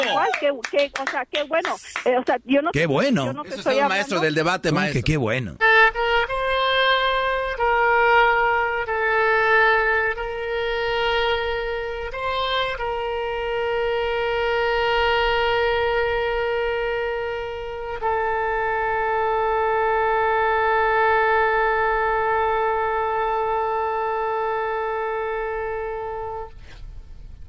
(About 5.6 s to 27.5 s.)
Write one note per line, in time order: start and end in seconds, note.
5.60 5.91 A4
5.94 6.27 A#4
6.28 7.57 C5
7.57 8.86 A#4
8.86 10.16 A4
10.16 12.11 A#4
12.12 12.77 C5
12.78 18.00 A#4
18.01 26.49 A4